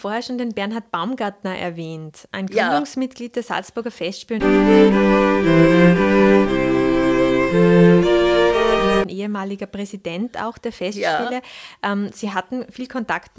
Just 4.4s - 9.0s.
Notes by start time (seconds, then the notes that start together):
4.40 G3 B3 D4 G4
4.65 C4 A4
4.91 D4 G4 B4
5.42 E3 E4 C5
5.69 F3
5.95 G3 D4 B4
6.45 C3 E4 C5
7.51 F3 F4 A4
8.01 A#3 A#4 D5
8.53 A3 G4 D#5
8.80 G3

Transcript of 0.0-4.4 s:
vorher schon den Bernhard Baumgartner erwähnt, ein Ja. Gründungsmitglied der Salzburger Festspiele